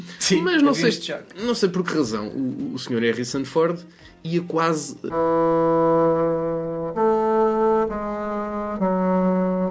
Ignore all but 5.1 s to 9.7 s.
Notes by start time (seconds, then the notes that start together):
5.10 E3
6.95 A3
7.89 G#3
8.79 F#3